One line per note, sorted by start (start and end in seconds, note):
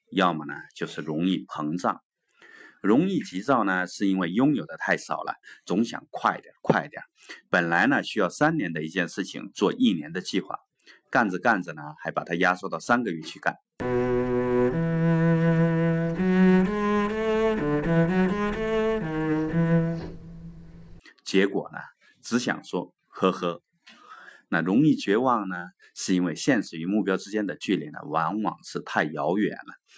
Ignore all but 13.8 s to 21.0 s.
13.80 14.71 B2
14.71 16.14 E3
16.17 16.65 F#3
16.66 17.10 G#3
17.10 17.57 A3
17.59 17.83 D3
17.85 18.09 E3
18.09 18.29 F#3
18.29 18.53 G#3
18.54 19.01 A3
19.01 19.49 D#3
19.52 20.00 E3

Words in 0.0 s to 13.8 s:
要么呢就是容易膨胀。容易急躁呢，是因为拥有的太少了，总想快点快点。本来呢需要三年的一件事情，做一年的计划，干着干着呢，还把它压缩到三个月去干，